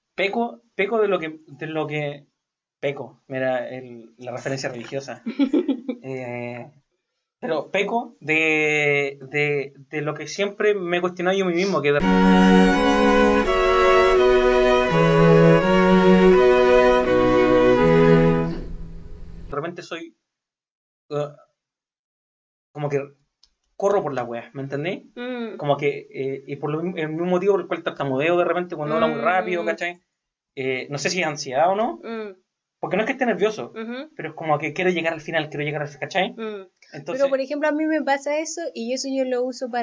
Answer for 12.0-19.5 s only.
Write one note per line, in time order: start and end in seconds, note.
12.00 12.72 F#3
12.00 13.44 C#4
12.00 12.72 A#4
12.00 13.46 F#5
12.72 13.45 G#3
12.72 13.44 B4
13.44 14.16 A#3
13.44 14.88 F#4
13.44 14.17 C#5
13.44 14.17 E5
14.16 14.89 B3
14.16 15.60 B4
14.16 14.89 D#5
14.90 15.61 E3
14.90 15.61 G#4
14.90 16.36 C#5
15.60 16.34 F#3
15.60 17.05 F#4
15.60 16.31 A#4
16.31 17.07 B3
16.31 17.03 B4
16.37 17.05 D#5
17.04 17.79 B2
17.04 17.77 D#4
17.04 17.75 F#4
17.04 18.50 B4
17.75 18.52 E3
17.75 18.49 B3
17.75 18.47 G#4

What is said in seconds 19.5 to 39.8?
repente soy uh, como que corro por la wea, ¿me entendéis? Mm, Como que, eh, y por lo el mismo motivo por el cual tartamudeo de repente cuando hablo muy rápido, Mm. ¿cachai? Eh, no sé si es ansiedad o no, mm, porque no es que esté nervioso, pero es como que quiero llegar al final, quiero llegar al ¿cachai? mm. Entonces, Pero por ejemplo a mí me pasa eso y eso yo lo uso para